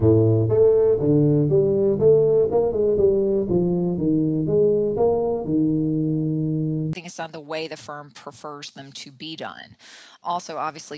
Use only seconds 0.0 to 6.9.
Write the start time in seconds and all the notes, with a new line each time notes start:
0.00 A2
0.48 A3
0.99 D3
1.49 G3
1.99 A3
2.50 A#3
2.72 G#3
2.97 G3
3.49 F3
3.97 D#3
4.47 G#3
4.96 A#3
5.44 D#3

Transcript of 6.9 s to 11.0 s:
things done the way the firm prefers them to be done. Also, obviously,